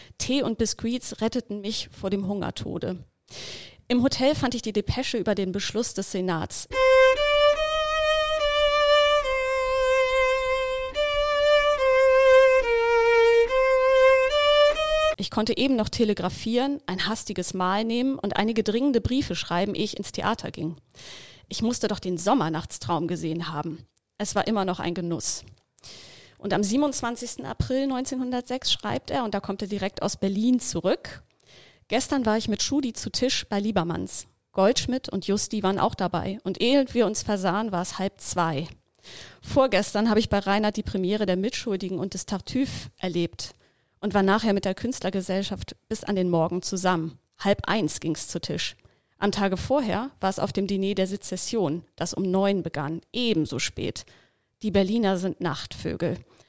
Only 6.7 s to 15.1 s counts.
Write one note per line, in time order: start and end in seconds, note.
6.73 7.15 C5
7.16 7.55 D5
7.55 8.39 D#5
8.39 9.22 D5
9.22 10.91 C5
10.94 11.77 D5
11.77 12.62 C5
12.62 13.46 A#4
13.48 14.30 C5
14.30 14.72 D5
14.75 15.14 D#5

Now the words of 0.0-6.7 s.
Tee und Biskuits retteten mich vor dem Hungertode. Im Hotel fand ich die Depesche über den Beschluss des Senats.